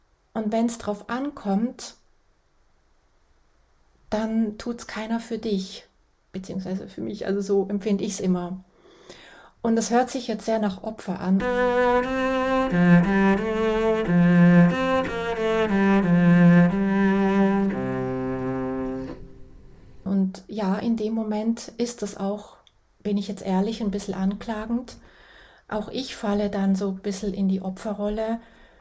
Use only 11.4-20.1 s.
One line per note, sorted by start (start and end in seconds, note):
11.40 12.04 B3
12.04 12.70 C4
12.71 13.04 F3
13.04 13.38 G3
13.38 14.04 A3
14.07 14.70 F3
14.70 15.04 C4
15.07 15.36 A#3
15.36 15.69 A3
15.69 16.02 G3
16.03 16.69 F3
16.69 17.69 G3
17.73 19.06 C3